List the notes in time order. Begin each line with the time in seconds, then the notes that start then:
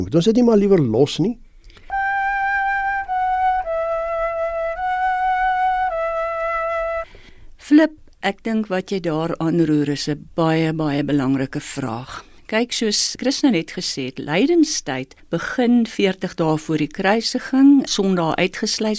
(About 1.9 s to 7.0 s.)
1.90 G5
3.06 F#5
3.63 E5
4.75 F#5
5.89 E5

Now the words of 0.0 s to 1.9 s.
Moet ons dit nie maar liewer los nie?